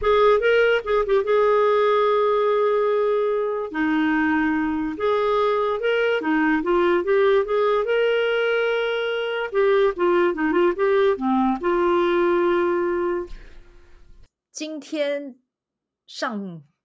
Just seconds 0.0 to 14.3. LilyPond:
\new Staff \with { instrumentName = "clarinet" } { \time 4/4 \tempo 4 = 145 gis'4 ais'4 gis'8 g'8 gis'4~ | gis'1~ | gis'4 dis'2. | gis'2 ais'4 dis'4 |
f'4 g'4 gis'4 ais'4~ | ais'2. g'4 | f'4 dis'8 f'8 g'4 c'4 | f'1 | }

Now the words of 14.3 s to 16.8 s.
今天上。